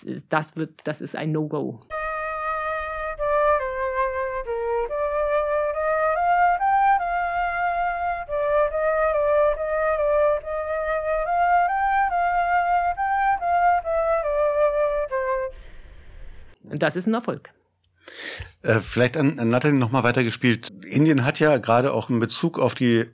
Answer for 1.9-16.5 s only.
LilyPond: \new Staff \with { instrumentName = "flute" } { \time 4/4 \tempo 4 = 141 dis''2. d''4 | c''2 ais'4 d''4~ | d''4 dis''4 f''4 g''4 | f''2. d''4 |
dis''4 d''4 dis''4 d''4 | dis''2 f''4 g''4 | f''2 g''4 f''4 | e''4 d''2 c''4 | }